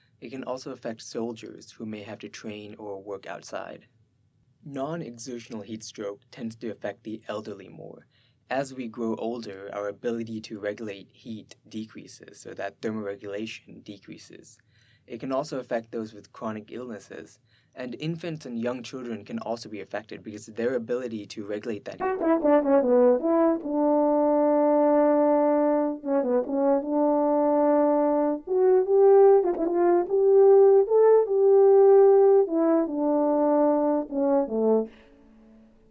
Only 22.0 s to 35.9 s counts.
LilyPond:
\new Staff \with { instrumentName = "horn" } { \time 4/4 \tempo 4 = 149 fis'8 e'8 d'8 cis'8 b4 e'4 | d'1~ | d'2 cis'8 b8 cis'4 | d'1 |
fis'4 g'4. f'16 e'16 f'4 | g'2 a'4 g'4~ | g'2 e'4 d'4~ | d'2 cis'4 a4 | }